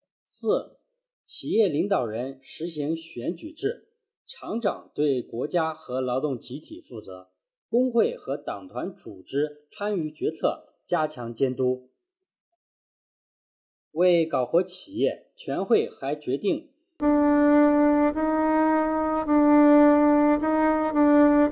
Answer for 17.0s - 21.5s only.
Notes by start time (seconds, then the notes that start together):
17.00 D4
18.14 D#4
19.26 D4
20.40 D#4
20.93 D4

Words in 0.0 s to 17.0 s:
四、企业领导人实行选举制，厂长对国家和劳动集体负责，工会和党团组织参与决策，加强监督。为搞活企业，全会还决定